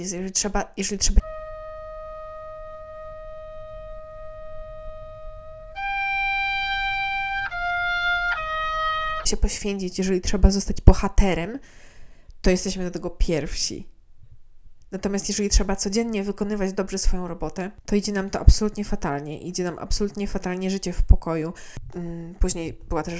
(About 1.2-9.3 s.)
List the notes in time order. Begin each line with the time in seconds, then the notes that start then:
1.20 D#5
5.75 G5
7.50 F5
8.35 D#5